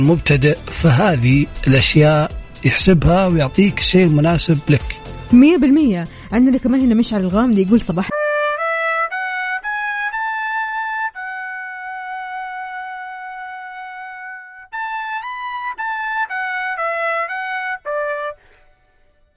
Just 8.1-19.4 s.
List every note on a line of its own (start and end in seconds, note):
8.10 8.57 D5
8.57 9.09 E5
9.10 9.61 F#5
9.62 10.12 G#5
10.12 11.13 A5
11.13 14.72 F#5
14.72 15.22 A5
15.22 15.73 B5
15.77 16.28 A5
16.29 16.77 F#5
16.77 17.28 E5
17.28 17.79 F#5
17.85 18.36 D5